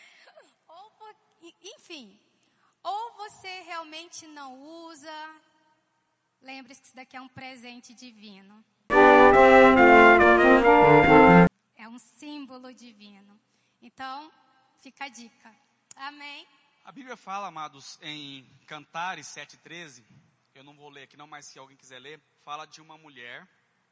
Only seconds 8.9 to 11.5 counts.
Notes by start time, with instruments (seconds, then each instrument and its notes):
8.90 cello B3, saxophone D4 G4, trumpet D5
9.31 saxophone C4, cello C4, trumpet E5
9.74 cello A3, saxophone F4, trumpet F5
10.17 saxophone A#3, cello A#3, trumpet D5
10.37 saxophone C4, trumpet D#5
10.63 saxophone D4 A#4, trumpet F5
10.82 cello D3
11.05 cello D#3, saxophone C4 A4
11.27 cello F3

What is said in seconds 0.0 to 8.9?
ou. Enfim. Ou você realmente não usa. Lembre-se que isso daqui é um presente divino.